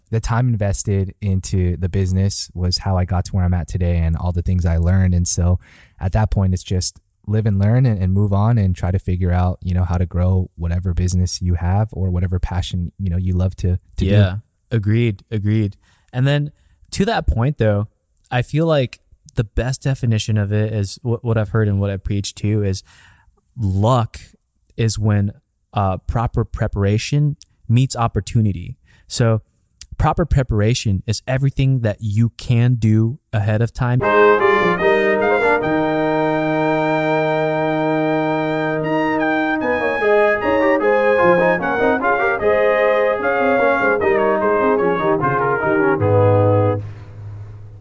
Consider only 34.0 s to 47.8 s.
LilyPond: <<
  \new Staff \with { instrumentName = "trumpet" } { \time 4/4 \tempo 4 = 150 c''4 d''4 dis''4 f''4 | g''1~ | g''1 | ais''4 g''4 gis''2 |
ais''4 gis''2 fis''4 | f''4 dis''2 f''4~ | f''4 dis''8 cis''8 c''4 cis''4 | c''8 ais'4. gis'2 | }
  \new Staff \with { instrumentName = "horn" } { \time 4/4 gis'2 ais'4~ ais'16 c''16 ais'8~ | ais'1~ | ais'1~ | ais'2 b'8 cis''8 dis''4 |
cis''4 c''2 ais'4 | gis'8 ais'8 c''2 cis''4~ | cis''8 c''8 ais'4 gis'4. g'8 | gis'4 g'4 dis'2 | }
  \new Staff \with { instrumentName = "trombone" } { \time 4/4 dis'4 f'4 dis'4. d'8 | dis'1~ | dis'1~ | dis'2. gis'4~ |
gis'8 g'8 gis'4 f'8 dis'8 cis'8 dis'8 | f'8 g'8 gis'2. | cis'4 dis'2 cis'8 dis'8 | f'4 dis'8 cis'8 b2 | }
  \new Staff \with { instrumentName = "tuba" } { \time 4/4 gis4 g8 f8 g4 gis8 ais8 | dis1~ | dis1 | dis'2 b8 ais8 gis4 |
dis'4 gis4 f4 ais8 c'8 | cis'4 gis2 cis'8 c'8 | ais8 gis8 g4 gis8 c'8 f8 dis8 | cis4 dis4 gis,2 | }
>>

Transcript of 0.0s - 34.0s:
the time invested into the business was how I got to where I'm at today and all the things I learned. And so at that point, it's just live and learn and, and move on and try to figure out, you know, how to grow whatever business you have or whatever passion, you know, you love to, to do. yeah. Agreed. Agreed. And then to that point, though, I feel like the best definition of it is what, what I've heard and what I preach too is luck is when uh, proper preparation meets opportunity. So, proper preparation is everything that you can do ahead of time.